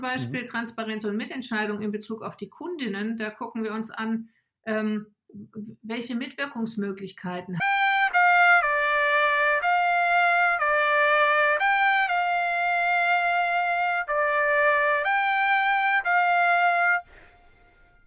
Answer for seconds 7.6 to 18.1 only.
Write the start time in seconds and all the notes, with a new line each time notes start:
7.60 G5
8.13 F5
8.61 D5
9.62 F5
10.59 D5
11.59 G5
12.08 F5
14.07 D5
15.04 G5
16.04 F5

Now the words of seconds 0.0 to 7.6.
Beispiel mhm. Transparenz und Mitentscheidung in Bezug auf die Kundinnen. Da gucken wir uns an, ähm, welche Mitwirkungsmöglichkeiten